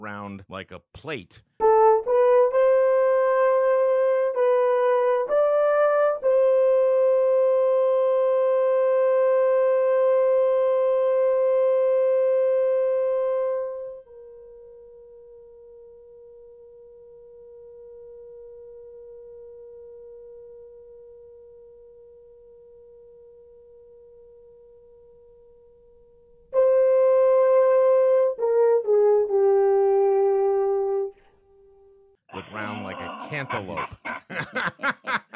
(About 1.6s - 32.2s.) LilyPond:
\new Staff \with { instrumentName = "horn" } { \time 4/4 \tempo 4 = 65 a'8 b'8 c''2 b'4 | d''4 c''2.~ | c''1~ | c''4. ais'2~ ais'8~ |
ais'1~ | ais'1~ | ais'2. c''4~ | c''4 ais'8 gis'8 g'2 | }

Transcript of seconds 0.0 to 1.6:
round like a plate,